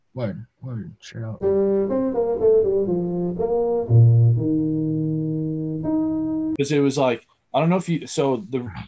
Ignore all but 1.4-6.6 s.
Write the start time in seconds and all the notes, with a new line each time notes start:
1.41 G3
1.89 C4
2.14 A#3
2.40 A3
2.63 G3
2.86 F3
3.39 A#3
3.88 A#2
4.36 D#3
5.83 D#4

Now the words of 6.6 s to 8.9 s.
because it was like I don't know if you. So the